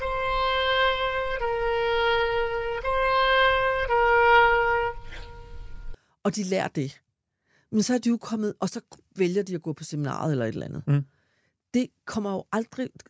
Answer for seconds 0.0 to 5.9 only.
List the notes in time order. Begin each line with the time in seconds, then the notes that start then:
0.00 C5
1.40 A#4
2.83 C5
3.88 A#4